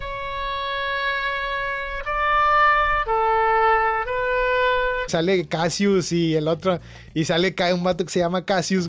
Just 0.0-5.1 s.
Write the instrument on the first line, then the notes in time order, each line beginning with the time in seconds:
oboe
0.00 C#5
2.05 D5
3.06 A4
4.06 B4